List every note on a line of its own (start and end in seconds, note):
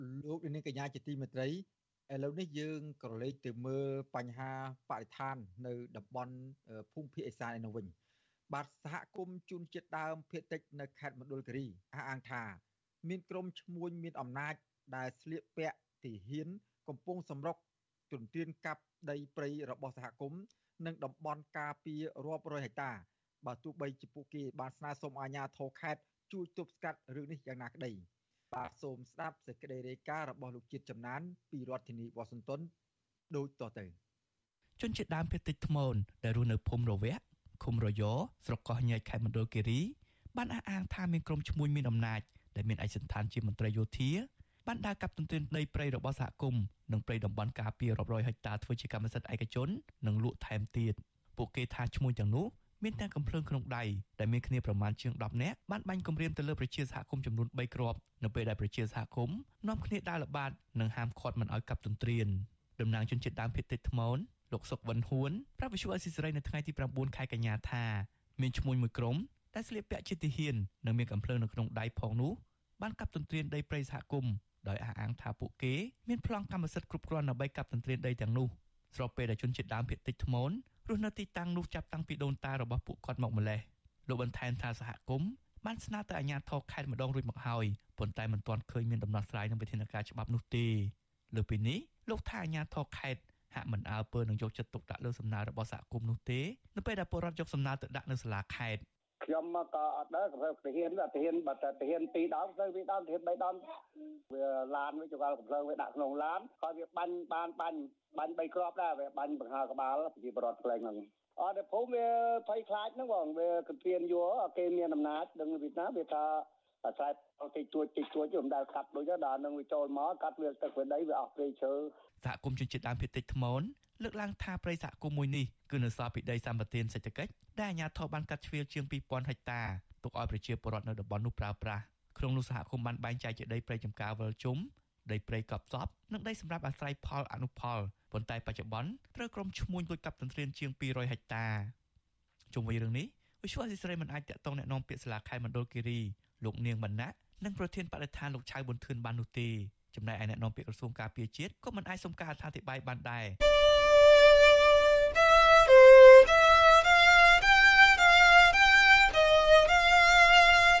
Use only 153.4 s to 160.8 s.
153.40 155.12 D5
155.15 155.67 E5
155.67 156.24 C5
156.27 156.83 E5
156.83 157.41 F5
157.41 157.97 G5
157.97 158.52 F5
158.52 159.09 G5
159.13 159.68 D#5
159.68 160.80 F5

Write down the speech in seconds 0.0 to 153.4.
លោកនាងកញ្ញាជាទីមេត្រីឥឡូវនេះយើងក៏លេខទៅមើលបញ្ហាបរិស្ថាននៅតំបន់ភូមិភាគឦសានឯនោះវិញបាទសហគមន៍ជួនជាតិដើមភៀតតិចនៅខេត្តមណ្ឌលគិរីអះអាងថាមានក្រុមឈ្មួញមានអំណាចដែលស្លៀកពាក់ទីហ៊ានកំពុងសម្រុកទន្ទ្រានកាប់ដីព្រៃរបស់សហគមន៍និងតំបន់ការពាររាប់រយហិកតាបើទោះបីជាពួកគេបានស្នើសុំអាជ្ញាធរខេត្តជួយទប់ស្កាត់រឿងនេះយ៉ាងណាក្តីបាទសូមស្ដាប់សេចក្តីរាយការណ៍របស់លោកជាតិចំណានពីរដ្ឋធានីវ៉ាស៊ីនតោនដូចតទៅជនជាតិដើមភាគតិចថ្មូនដែលរស់នៅភូមិរវៈឃុំរយស្រុកកោះញែកខេត្តមណ្ឌលគិរីបានអះអាងថាមានក្រុមឈ្មួញមានអំណាចដែលមានឯកសណ្ឋានជាមន្ត្រីយោធាបានដើរកាប់ទន្ទ្រានដីព្រៃរបស់សហគមន៍និងព្រៃតំបន់ការពាររាប់រយហិកតាធ្វើជាកម្មសិទ្ធិឯកជននិងលក់ថែមទៀតពួកគេថាឈ្មួញទាំងនោះមានទាំងកំភ្លើងក្នុងដៃ ដែលមានគ្នាប្រមាណជាង10នាក់បានបាញ់គំរាមទៅលើប្រជាសហគមន៍ចំនួន3គ្រាប់នៅពេលដែលប្រជាសហគមន៍ នាំគ្នាដើរល្បាតនិងហាមឃាត់មិនឲ្យកាប់ទន្ទ្រានតំណាងជនជាតិដើមភាគតិចថ្មូន លោកសុកវណ្ណហួនប្រាប់វិសុអេស៊ីសរ៉ៃនៅថ្ងៃទី9ខែកញ្ញាថា មានឈ្មោះមួយក្រុមដែលស្លៀកពាក់ជាទាហាននិងមានកំភ្លើងនៅក្នុងដៃផងនោះបានកាប់ទន្ទ្រានដីព្រៃសហគមន៍ដោយអះអាងថាពួកគេមានប្លង់កម្មសិទ្ធិគ្រប់គ្រាន់ដើម្បីកាប់ទន្ទ្រានដីទាំងនោះស្របពេលដែលជនជាតិដើមភាគតិចថ្មូនរស់នៅទីតាំងនោះចាប់តាំងពីដូនតារបស់ពួកគាត់មកម្លេះលោកបន្ថែមថាសហគមន៍បានស្នើទៅអាជ្ញាធរខេត្តម្ដងរួចមកហើយប៉ុន្តែមិនទាន់ឃើញមានដំណោះស្រាយនឹងវិធានការច្បាប់នោះទេលើពីនេះលោកថាអាជ្ញាធរខេត្តហាក់មិនអើពើនឹងយកចិត្តទុកដាក់លើសំណើរបស់សហគមន៍នោះទេនៅពេលដែលពលរដ្ឋយកសំណើទៅដាក់នៅសាលាខេត្តខ្ញុំ ក៏អត់ដែរក៏ទាហានទាហានបើតែទាហាន2ដងទៅវាដងទាហាន3ដង វាឡានវាចង្កល់កំភ្លើងវាដាក់ក្នុងឡានហើយវាបាញ់បានបាញ់ បាញ់3គ្រាប់ដែរវាបាញ់បង្ហើក្បាលប្រជាពលរដ្ឋផ្លេងហ្នឹង អត់តែភូមិវាភ័យខ្លាចហ្នឹងបងវាគំរាមយួរគេមានអំណាចដឹងពីណាវាថាអាស្រ័យតិចតួចតិចតួចមិនដែលកាត់ដូចដល់នឹងវាចូលមកកាត់វាទឹកវាដីវាអស់ព្រៃឈើសហគមន៍ជនជាតិដើមភាគតិចថ្មូន លើកឡើងថាព្រៃសហគមន៍មួយនេះគឺនៅសល់ពីដីសម្បត្តិសេដ្ឋកិច្ចដែលអាជ្ញាធរបានកាត់ជ្រៀលជាង2000ហិកតា ទុកឲ្យប្រជាពលរដ្ឋនៅតំបន់នោះប្រើប្រាស់ក្នុងនោះសហគមន៍បានបែងចែកជាដីព្រៃចំការវិលជុំដីព្រៃកប់សពនិងដីសម្រាប់អាស្រ័យផលអនុផល ប៉ុន្តែបច្ចុប្បន្នត្រូវក្រុមឈ្មួញលួចកាប់ទន្ទ្រានជាង200ហិកតា ជុំវិញរឿងនេះវិសុវអសិស្រ័យមិនអាចតាក់ទងแนะនាំពាក្យសាលាខេត្តមណ្ឌលគិរីលោកនាងបណ្ណៈនិងប្រធានបដិថានលោកឆៅប៊ុនធឿនបាននោះទេចំណែកឯអ្នកនាំពាក្យក្រសួងការពារជាតិក៏មិនអាចសុំការអធិប្បាយបានដែរ